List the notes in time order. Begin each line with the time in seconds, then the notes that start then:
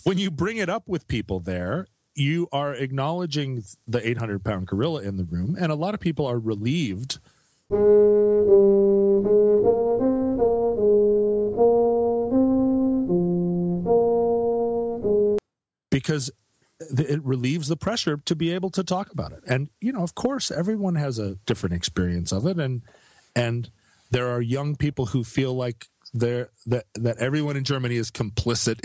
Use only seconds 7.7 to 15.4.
7.70 G#3
8.46 G3
9.23 G#3
9.63 A#3
9.99 C4
10.38 A#3
10.76 G#3
11.56 A#3
12.30 C4
13.07 F3
13.85 A#3
15.03 G#3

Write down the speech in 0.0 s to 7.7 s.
When you bring it up with people there, you are acknowledging the 800 pound gorilla in the room, and a lot of people are relieved